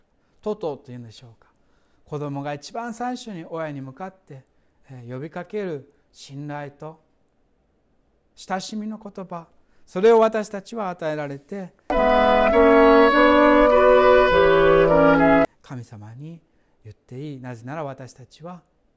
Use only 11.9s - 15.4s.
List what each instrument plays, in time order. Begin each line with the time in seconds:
11.90 bassoon G#3, clarinet B3, oboe B4, flute E5
12.51 bassoon A#3, clarinet C#4, oboe C#5
13.09 bassoon B3, clarinet D4, flute D5
13.70 clarinet F#4, oboe B4
14.30 bassoon E3, clarinet G4, flute C#5
14.86 clarinet C#4, oboe A#4, flute D5
15.17 oboe G#4, flute E5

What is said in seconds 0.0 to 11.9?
かトトというんでしょうか。子供が一番最初に親に向かって呼びかける信頼と親しみの言葉。それを私たちは与えられて